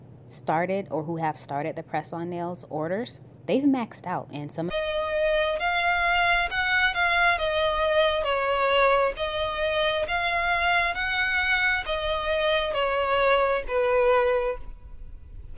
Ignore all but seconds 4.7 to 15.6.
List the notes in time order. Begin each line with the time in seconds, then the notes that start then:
4.70 D#5
5.59 F5
6.50 F#5
6.94 F5
7.37 D#5
8.23 C#5
9.16 D#5
10.07 F5
10.94 F#5
11.85 D#5
12.73 C#5
13.68 B4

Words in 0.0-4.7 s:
started or who have started the press on nails orders, they've maxed out and some